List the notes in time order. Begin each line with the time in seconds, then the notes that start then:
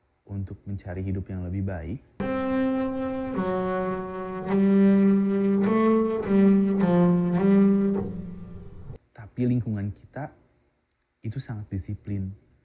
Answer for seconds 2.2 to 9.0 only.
2.20 C4
3.34 F#3
4.49 G3
5.67 A3
6.25 G3
6.80 F3
7.38 G3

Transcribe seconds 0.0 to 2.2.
untuk mencari hidup yang lebih baik,